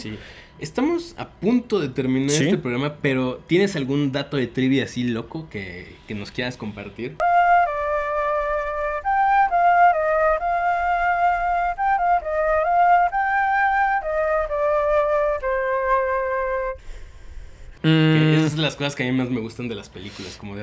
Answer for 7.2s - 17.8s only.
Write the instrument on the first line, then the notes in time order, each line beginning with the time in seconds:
flute
7.20 F5
7.66 D5
9.03 G5
9.50 F5
9.93 D#5
10.39 F5
11.77 G5
11.98 F5
12.21 D#5
12.64 F5
13.11 G5
14.02 D#5
14.49 D5
15.41 C5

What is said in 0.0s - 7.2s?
Sí. Estamos a punto de terminar este programa, pero ¿tienes algún dato de trivia así loco que, nos quieras compartir?